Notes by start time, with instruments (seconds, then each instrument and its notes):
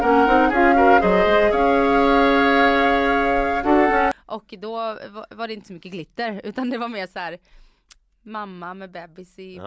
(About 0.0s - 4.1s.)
0.00 bassoon A#3, clarinet C#4, oboe A#4, flute F#5
0.26 bassoon C4, clarinet D#4
0.49 bassoon C#4, clarinet F4, oboe G#4, flute F5
0.74 clarinet F#4, oboe A#4
0.99 bassoon F#3, clarinet G#4, oboe C5, flute D#5
1.25 bassoon G#3
1.51 bassoon C#4, oboe C#5, flute F5
3.63 bassoon D4, clarinet F#4, oboe A4, flute F#5
3.86 clarinet C#4, bassoon C#4